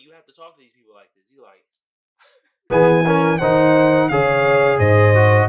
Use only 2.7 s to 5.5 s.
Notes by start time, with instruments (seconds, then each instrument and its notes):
2.70 tuba E3, trombone B3, horn G#4, trumpet G#5
3.06 trombone C#4, horn A#4
3.38 tuba D#3, trombone D#4, horn C5, trumpet F#5
4.08 tuba C#3, trombone G#4, horn C#5, trumpet F5
4.77 tuba G#2, horn C5, trumpet D#5
5.14 trombone F#4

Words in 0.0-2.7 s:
you have to talk to these people like this. You like,